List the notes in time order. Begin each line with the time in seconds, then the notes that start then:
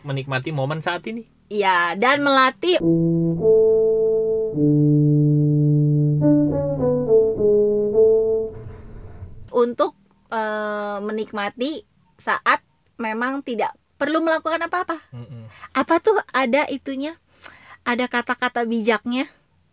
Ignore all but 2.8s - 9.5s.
2.80 E3
3.40 A3
4.53 D3
6.21 D4
6.50 C#4
6.79 B3
7.06 A3
7.36 G#3
7.92 A3